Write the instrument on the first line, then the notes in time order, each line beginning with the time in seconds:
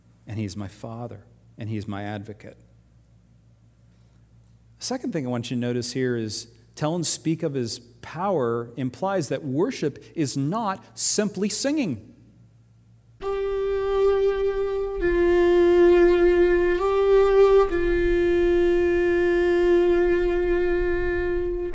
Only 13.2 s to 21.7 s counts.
viola
13.22 G4
15.00 F4
16.78 G4
17.69 F4